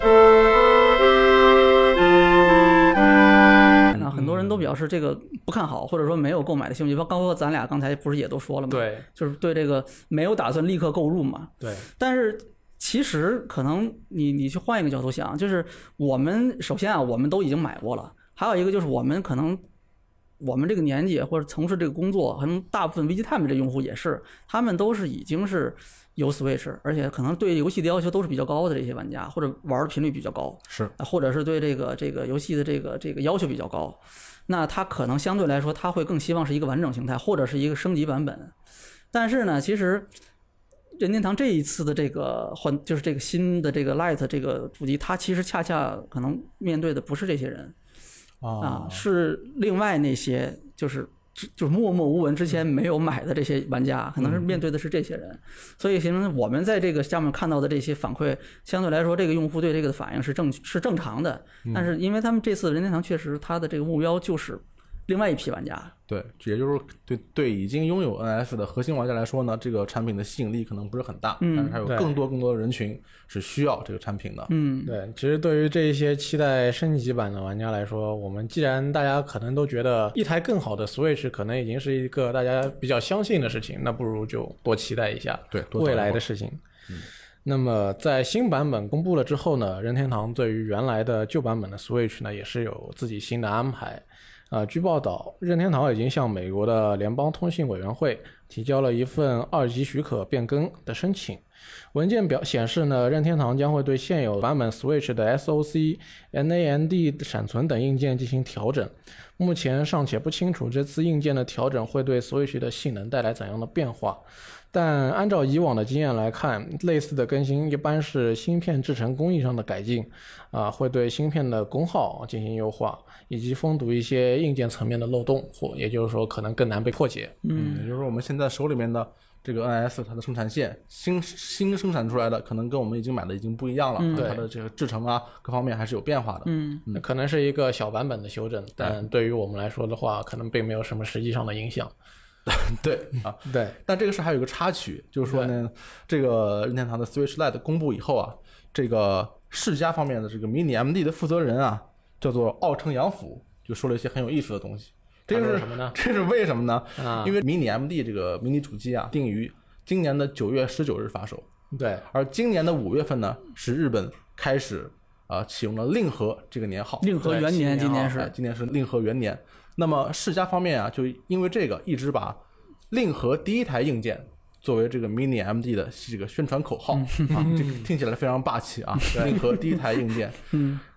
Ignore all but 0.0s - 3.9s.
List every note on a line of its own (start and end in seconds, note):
0.00 0.52 A3
0.00 0.98 A4
0.00 2.95 C5
0.00 1.95 E5
0.52 0.98 B3
0.98 1.97 C4
0.98 1.95 G4
1.95 2.94 F3
1.95 2.44 F4
1.95 2.93 A5
2.45 2.94 E4
2.93 3.93 G3
2.93 3.93 D4
2.93 3.93 B4
2.93 3.92 G5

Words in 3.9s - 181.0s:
嗯那很多人都表示这个不看好，或者说没有购买的兴趣。包括咱俩刚才不是也都说了吗？，对就是对这个没有打算立刻购入嘛。对，但是其实可能你你去换一个角度想，就是我们首先啊，我们都已经买过了，还有一个就是我们可能 我们这个年纪或者从事这个工作，可能大部分 VGTime 的用户也是，他们都是已经是 有 Switch，而且可能对游戏的要求都是比较高的这些玩家，或者玩的频率比较高，是啊或者是对这个这个游戏的这个这个要求比较高，那他可能相对来说他会更希望是一个完整形态或者是一个升级版本。但是呢，其实 任天堂这一次的这个换就是这个新的这个 Lite 这个主机，它其实恰恰可能面对的不是这些人 啊，是另外那些就是。就是默默无闻，之前没有买的这些玩家，可能是面对的是这些人，所以形成我们在这个下面看到的这些反馈，相对来说，这个用户对这个的反应是正是正常的。但是因为他们这次任天堂确实他的这个目标就是 另外一批玩家，对，也就是对对已经拥有 NS 的核心玩家来说呢，这个产品的吸引力可能不是很大，嗯但是还有更多更多的人群是需要这个产品的。嗯，对，其实对于这一些期待升级版的玩家来说，我们既然大家可能都觉得一台更好的 Switch 可能已经是一个大家比较相信的事情，那不如就多期待一下对，未来的事情。那么在新版本公布了之后呢，任天堂对于原来的旧版本的 Switch 呢，也是有自己新的安排。啊、据报道，任天堂已经向美国的联邦通信委员会提交了一份二级许可变更的申请。文件表显示呢，任天堂将会对现有版本 Switch 的 SOC、NAND 闪存等硬件进行调整。目前尚且不清楚这次硬件的调整会对 Switch 的性能带来怎样的变化。但按照以往的经验来看，类似的更新一般是芯片制成工艺上的改进，啊，会对芯片的功耗进行优化，以及封堵一些硬件层面的漏洞，或也就是说可能更难被破解。嗯，也就是说我们现在手里面的 这个 NS 它的生产线新新生产出来的，可能跟我们已经买的已经不一样了，嗯啊它的这个制成啊各方面还是有变化的。嗯那可能是一个小版本的修正，但对于我们来说的话，可能并没有什么实际上的影响。对啊，对，但这个事还有一个插曲，就是说呢，这个任天堂的 Switch Lite 公布以后啊，这个世嘉方面的这个迷你 MD 的负责人啊，叫做奥城洋辅，就说了一些很有意思的东西。这是什么呢？这是为什么呢？啊。因为迷你 MD 这个迷你主机啊，定于 今年的九月十九日发售，对，而今年的五月份呢，是日本开始啊、启用了令和这个年号。令和元年今年哎是今年是令和元年。那么世嘉方面啊，就因为这个一直把令和第一台硬件 作为这个 mini MD 的这个宣传口号啊，这个听起来非常霸气啊。令和第一台硬件，嗯